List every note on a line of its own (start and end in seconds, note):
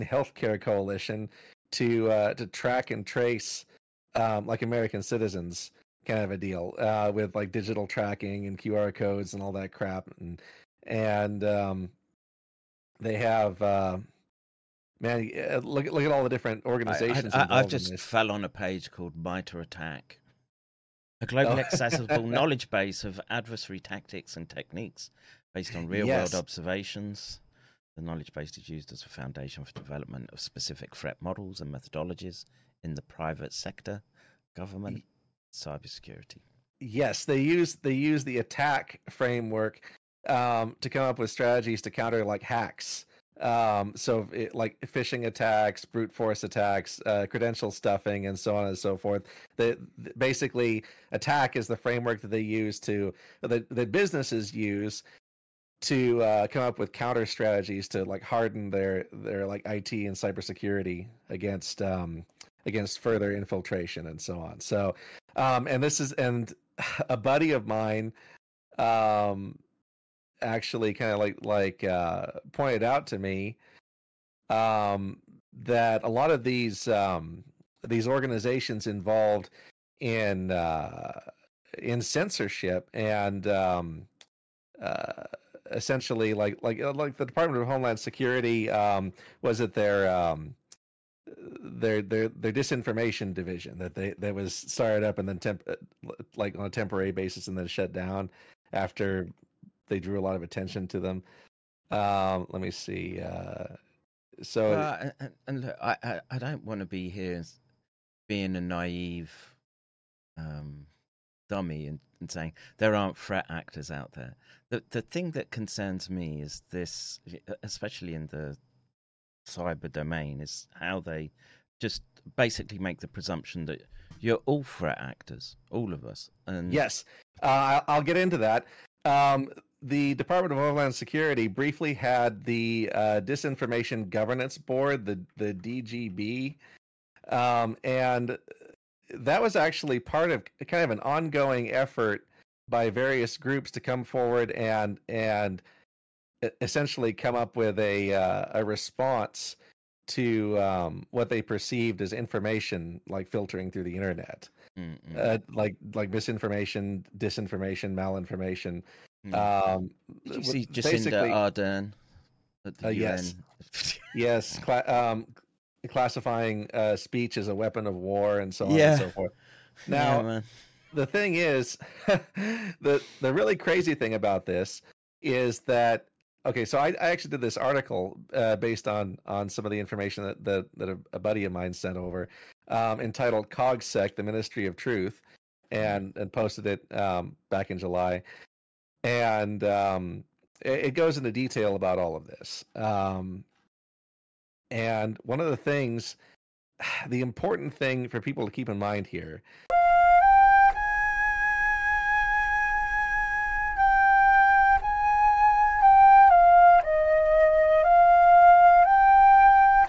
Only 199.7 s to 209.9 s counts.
199.70 200.20 F5
200.20 200.71 G5
200.74 203.77 G#5
203.77 204.78 G5
204.81 205.81 G#5
205.81 206.30 G5
206.30 206.81 F5
206.83 207.84 D#5
207.84 208.84 F5
208.84 209.86 G5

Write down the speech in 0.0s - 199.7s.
healthcare coalition to uh, to track and trace um, like American citizens kind of a deal uh, with like digital tracking and QR codes and all that crap and and um, they have uh, man uh, look at look at all the different organizations. I, I, I've involved in just fell on a page called Mitre Attack, a globally Oh. accessible knowledge base of adversary tactics and techniques based on real Yes. world observations. The knowledge base is used as a foundation for development of specific threat models and methodologies in the private sector, government, cybersecurity. yes they use they use the attack framework um, to come up with strategies to counter like hacks um, so it, like phishing attacks brute force attacks uh, credential stuffing and so on and so forth the, the- basically attack is the framework that they use to that the businesses use to uh, come up with counter strategies to like harden their their like IT and cybersecurity against um, against further infiltration and so on. So, um, and this is and a buddy of mine um, actually kind of like like uh, pointed out to me um, that a lot of these um, these organizations involved in uh, in censorship and um, uh, essentially like like uh, like the Department of Homeland Security um, was it their um, their their their disinformation division that they that was started up and then temp uh, like on a temporary basis and then shut down after they drew a lot of attention to them. Um, let me see. Uh, so Well, and- and, look, I, I, I don't want to be here being a naive um, dummy and, and saying there aren't threat actors out there. The the thing that concerns me is this, especially in the cyber domain, is how they just basically make the presumption that you're all threat actors, all of us. And Yes, uh, I'll get into that. Um, the Department of Homeland Security briefly had the uh, Disinformation Governance Board, the the DGB, um, and that was actually part of kind of an ongoing effort by various groups to come forward and and essentially come up with a uh, a response to um, what they perceived as information like filtering through the internet uh, like like misinformation, disinformation, malinformation. Mm. Um, Did you see Jacinda Ardern at the Uh, UN? yes. yes, cla- um, classifying uh, speech as a weapon of war and so on Yeah. and so forth. Now, Yeah, the thing is, the the really crazy thing about this is that okay. So I, I actually did this article uh, based on on some of the information that that, that a, a buddy of mine sent over, um, entitled "CogSec: The Ministry of Truth," and and posted it um, back in July, and um, it, it goes into detail about all of this. Um, and one of the things, the important thing for people to keep in mind here